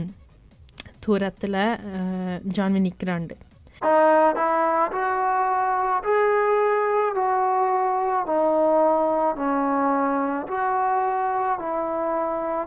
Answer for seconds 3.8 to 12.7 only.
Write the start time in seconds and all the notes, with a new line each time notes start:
3.83 D#4
4.36 E4
4.91 F#4
6.03 G#4
7.14 F#4
8.25 D#4
9.36 C#4
10.47 F#4
11.58 E4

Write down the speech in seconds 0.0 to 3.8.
தூரத்தில் ஜான்வி நிற்கிறாண்டு